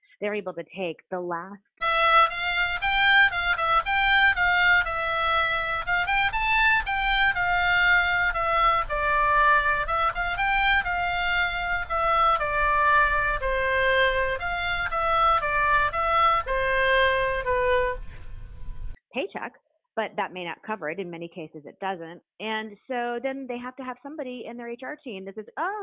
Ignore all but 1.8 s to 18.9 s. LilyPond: \new Staff \with { instrumentName = "oboe" } { \time 4/4 \tempo 4 = 119 e''4 f''4 g''4 f''8 e''8 | g''4 f''4 e''2 | f''8 g''8 a''4 g''4 f''4~ | f''4 e''4 d''2 |
e''8 f''8 g''4 f''2 | e''4 d''2 c''4~ | c''4 f''4 e''4 d''4 | e''4 c''2 b'4 | }